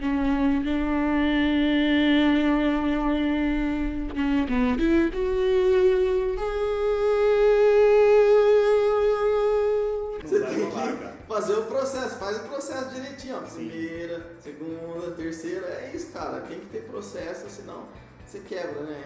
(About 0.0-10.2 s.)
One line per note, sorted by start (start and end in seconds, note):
0.00 0.64 C#4
0.64 4.15 D4
4.15 4.47 C#4
4.48 4.78 B3
4.78 5.10 E4
5.13 6.37 F#4
6.37 10.20 G#4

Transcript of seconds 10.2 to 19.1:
Você vai tem rolar, que cara. fazer o processo, faz o processo direitinho, ó. Sim. Primeira, segunda, terceira. É isso, cara. Tem que ter processo, senão você quebra, né?